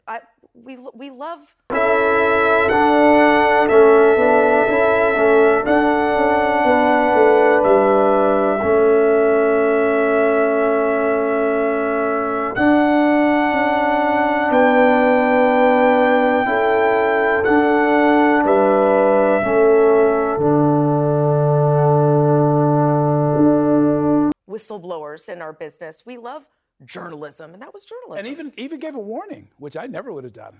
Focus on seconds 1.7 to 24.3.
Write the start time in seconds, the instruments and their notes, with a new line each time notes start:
1.70 tuba C#4, trombone E4, horn A4, trumpet E5
2.69 tuba D4, trombone D4, trumpet F#5
3.68 tuba A3, trombone C#4, trumpet E5
4.16 tuba B3, trombone D4
4.67 tuba C#4, trombone E4
5.15 tuba A3, trombone C#4
5.64 trombone D4, tuba D4, trumpet F#5
6.15 tuba C#4
6.64 tuba B3, horn B4
7.13 tuba A3
7.63 tuba G3, trumpet E5
8.59 tuba A3, trombone C#4, horn A4
12.55 trombone D4, tuba D4, trumpet F#5
13.52 tuba C#4
14.50 tuba B3, horn B4, trumpet G5
16.44 tuba C#4, trombone E4, horn A4
17.44 trombone D4, tuba D4, trumpet F#5
18.44 tuba G3, horn B4, trumpet E5
19.42 tuba A3, trombone C#4, horn A4
20.37 tuba D3, trombone D4, trumpet F#5
23.36 tuba D4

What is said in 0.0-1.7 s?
I, we we love